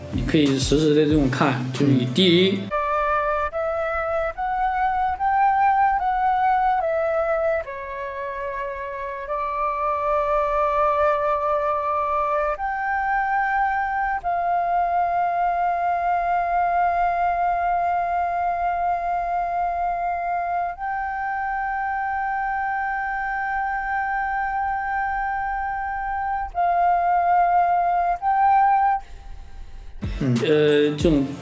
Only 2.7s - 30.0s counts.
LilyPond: \new Staff \with { instrumentName = "flute" } { \time 4/4 \tempo 4 = 73 d''4 e''4 fis''4 g''4 | fis''4 e''4 cis''2 | d''1 | g''2 f''2~ |
f''1~ | f''2 g''2~ | g''1~ | g''4 f''2 g''4 | }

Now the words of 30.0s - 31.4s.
嗯。呃，这种